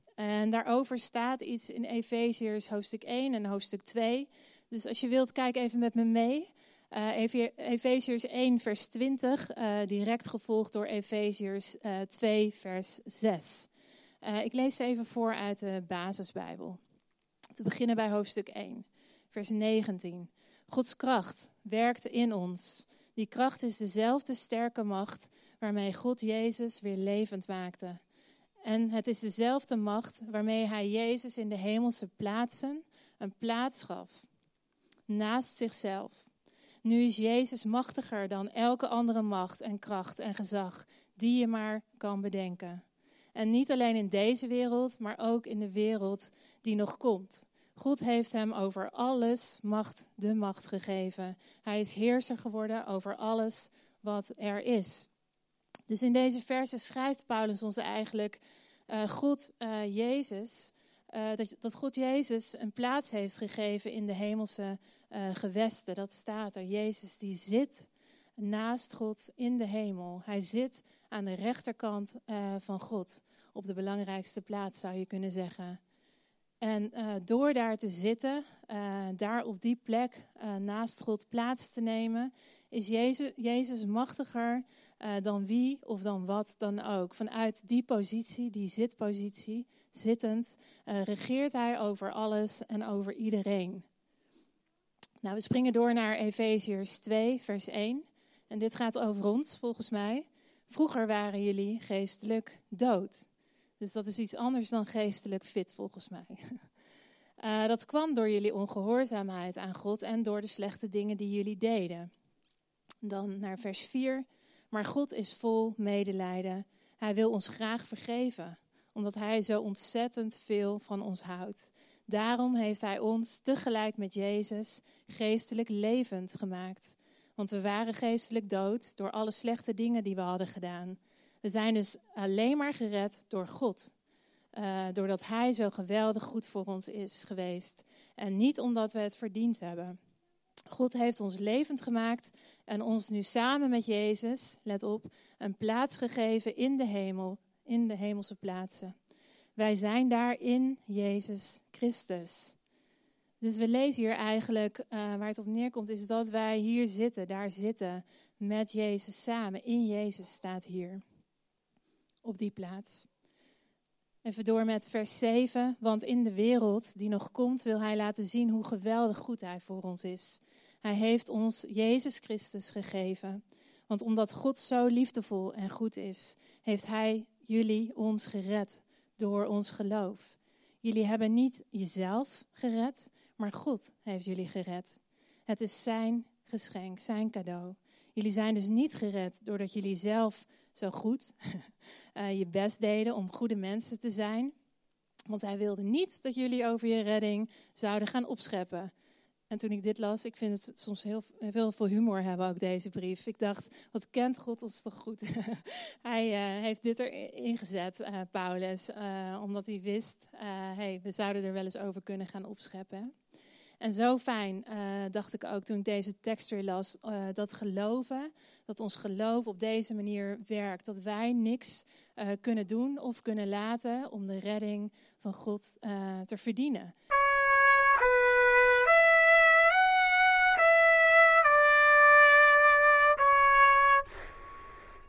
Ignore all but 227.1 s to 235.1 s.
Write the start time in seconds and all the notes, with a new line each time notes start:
227.10 C#5
228.00 B4
228.86 E5
229.70 F#5
230.57 E5
231.43 D5
233.18 C#5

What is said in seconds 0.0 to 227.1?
En daarover staat iets in Efeziërs hoofdstuk 1 en hoofdstuk 2. Dus als je wilt, kijk even met me mee. Uh, Efeziërs 1, vers 20, uh, direct gevolgd door Efeziërs uh, 2, vers 6. Uh, ik lees even voor uit de basisbijbel. Te beginnen bij hoofdstuk 1, vers 19. Gods kracht werkte in ons. Die kracht is dezelfde sterke macht waarmee God Jezus weer levend maakte. En het is dezelfde macht waarmee hij Jezus in de hemelse plaatsen een plaats gaf. Naast zichzelf. Nu is Jezus machtiger dan elke andere macht en kracht en gezag die je maar kan bedenken. En niet alleen in deze wereld, maar ook in de wereld die nog komt. God heeft hem over alles macht, de macht gegeven. Hij is heerser geworden over alles wat er is. Dus in deze verse schrijft Paulus ons eigenlijk uh, God, uh, Jezus, uh, dat, dat, God Jezus een plaats heeft gegeven in de hemelse gewesten. Dat staat er. Jezus die zit naast God in de hemel. Hij zit aan de rechterkant van God. Op de belangrijkste plaats zou je kunnen zeggen. En uh, door daar te zitten, uh, daar op die plek naast God plaats te nemen, is Jezus, Jezus machtiger dan wie of dan wat dan ook. Vanuit die positie, die zitpositie, zittend, regeert hij over alles en over iedereen. Nou, we springen door naar Efeziërs 2, vers 1. En dit gaat over ons, volgens mij. Vroeger waren jullie geestelijk dood. Dus dat is iets anders dan geestelijk fit, volgens mij. Uh, dat kwam door jullie ongehoorzaamheid aan God en door de slechte dingen die jullie deden. Dan naar vers 4. Maar God is vol medelijden. Hij wil ons graag vergeven, omdat Hij zo ontzettend veel van ons houdt. Daarom heeft Hij ons tegelijk met Jezus geestelijk levend gemaakt. Want we waren geestelijk dood door alle slechte dingen die we hadden gedaan. We zijn dus alleen maar gered door God. Uh, doordat Hij zo geweldig goed voor ons is geweest. En niet omdat we het verdiend hebben. God heeft ons levend gemaakt en ons nu samen met Jezus, let op, een plaats gegeven in de hemel, in de hemelse plaatsen. Wij zijn daar in Jezus Christus. Dus we lezen hier eigenlijk, uh, waar het op neerkomt, is dat wij hier zitten, daar zitten, met Jezus samen. In Jezus staat hier, op die plaats. Even door met vers 7, want in de wereld die nog komt wil Hij laten zien hoe geweldig goed Hij voor ons is. Hij heeft ons Jezus Christus gegeven. Want omdat God zo liefdevol en goed is, heeft Hij jullie ons gered door ons geloof. Jullie hebben niet jezelf gered, maar God heeft jullie gered. Het is zijn geschenk, zijn cadeau. Jullie zijn dus niet gered doordat jullie zelf zo goed uh, je best deden om goede mensen te zijn. Want hij wilde niet dat jullie over je redding zouden gaan opscheppen. En toen ik dit las, ik vind het soms heel, heel veel humor hebben ook deze brief. Ik dacht, wat kent God ons toch goed? hij uh, heeft dit erin gezet, uh, Paulus, omdat hij wist, hey, we zouden er wel eens over kunnen gaan opscheppen. En zo fijn, uh, dacht ik ook toen ik deze tekst weer las, uh, dat geloven, dat ons geloof op deze manier werkt. Dat wij niks uh, kunnen doen of kunnen laten om de redding van God te verdienen.